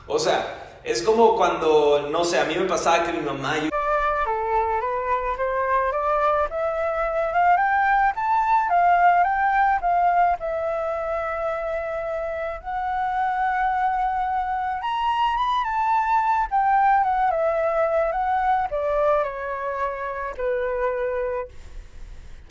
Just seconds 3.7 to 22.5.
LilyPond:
\new Staff \with { instrumentName = "flute" } { \time 4/4 \tempo 4 = 108 d''4 a'4 b'4 c''4 | d''4 e''4. f''8 g''4 | a''4 f''4 g''4 f''4 | e''1 |
fis''1 | ais''4 b''8 a''4. g''4 | fis''8 e''4. fis''4 d''4 | cis''2 b'2 | }